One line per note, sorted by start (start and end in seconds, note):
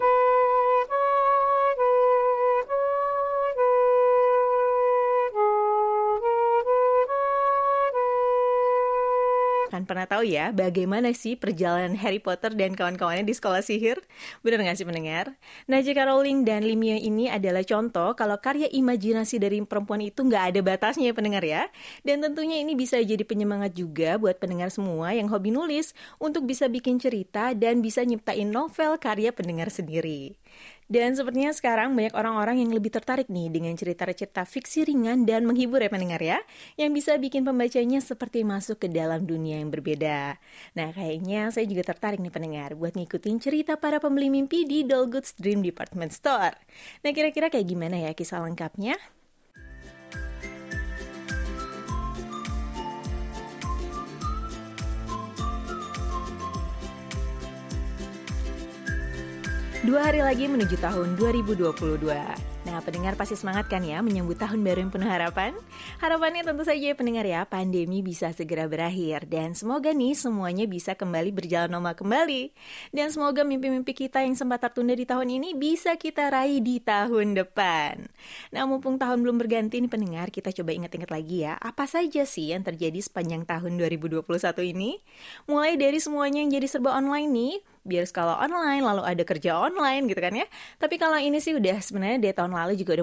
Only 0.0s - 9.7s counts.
0.00 0.86 B4
0.88 1.76 C#5
1.76 2.64 B4
2.66 3.54 C#5
3.54 5.31 B4
5.31 6.19 G#4
6.19 6.63 A#4
6.63 7.05 B4
7.05 7.91 C#5
7.91 9.68 B4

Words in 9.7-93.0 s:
akan pernah tahu ya bagaimana sih perjalanan Harry Potter dan kawan-kawannya di sekolah sihir. Bener nggak sih pendengar? Nah J.K. Rowling dan Limia ini adalah contoh kalau karya imajinasi dari perempuan itu nggak ada batasnya ya pendengar ya. Dan tentunya ini bisa jadi penyemangat juga buat pendengar semua yang hobi nulis untuk bisa bikin cerita dan bisa nyiptain novel karya pendengar sendiri. Dan sepertinya sekarang banyak orang-orang yang lebih tertarik nih dengan cerita-cerita fiksi ringan dan menghibur ya pendengar ya, yang bisa bikin pembacanya seperti masuk ke dalam dunia yang berbeda. Nah kayaknya saya juga tertarik nih pendengar buat ngikutin cerita para pembeli mimpi di Dolgood's Dream Department Store. Nah kira-kira kayak gimana ya kisah lengkapnya? Dua hari lagi menuju tahun 2022. Nah, pendengar pasti semangat kan ya menyambut tahun baru yang penuh harapan? Harapannya tentu saja pendengar ya, pandemi bisa segera berakhir dan semoga nih semuanya bisa kembali berjalan normal kembali. Dan semoga mimpi-mimpi kita yang sempat tertunda di tahun ini bisa kita raih di tahun depan. Nah, mumpung tahun belum berganti nih pendengar, kita coba ingat-ingat lagi ya, apa saja sih yang terjadi sepanjang tahun 2021 ini? Mulai dari semuanya yang jadi serba online nih, biar sekolah online, lalu ada kerja online gitu kan ya. Tapi kalau ini sih udah sebenarnya dari tahun lalu juga